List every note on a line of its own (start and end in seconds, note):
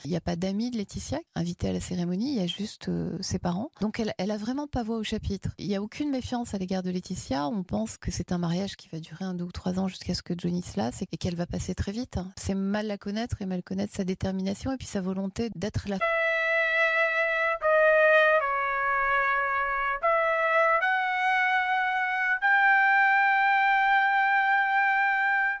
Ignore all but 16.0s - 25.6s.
16.00 17.59 E5
17.61 18.40 D#5
18.40 20.00 C#5
20.01 20.80 E5
20.80 22.40 F#5
22.40 25.60 G5